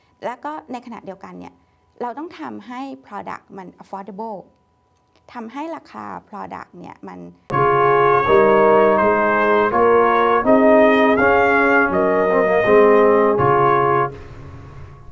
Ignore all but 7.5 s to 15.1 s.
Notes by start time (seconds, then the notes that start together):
7.50 C#3 F4 G#4 C#5
8.25 G3 D#4 A#4
8.97 G#3 G#4 C5
9.70 A#3 F4 A#4 C#5
10.43 C4 D#4 G#4 D#5
11.16 C#4 F5
11.89 F#3 A#4 D#5
12.31 C4
12.45 A#3
12.64 G#3 C4 G#4
13.37 C#3 F4 C#5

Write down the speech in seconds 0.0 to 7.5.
แล้วก็ในขณะเดียวกันเนี่ย เราต้องทำให้ product มัน affordable ทำให้ราคา product เนี่ยมัน